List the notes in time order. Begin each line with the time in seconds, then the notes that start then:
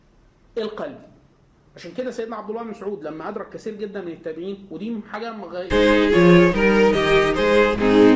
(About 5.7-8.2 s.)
5.70 G#3 D#4 G#4 C5
6.11 F3 F4 C#5
6.51 G3 D#4 A#4
6.92 D#3 G4 D#5
7.34 G#3 G#4 C5
7.74 G#2 C4 D#4 G#4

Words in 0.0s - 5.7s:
القلب. عشان كده سيدنا عبد الله بن مسعود لما أدرك كثير جدا من التابعين ودي حاجة